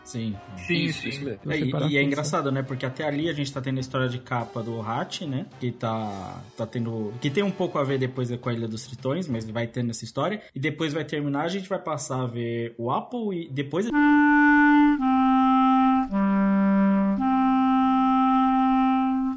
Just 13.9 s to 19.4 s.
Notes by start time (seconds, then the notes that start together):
13.90 D4
14.98 C4
16.08 G3
17.17 C4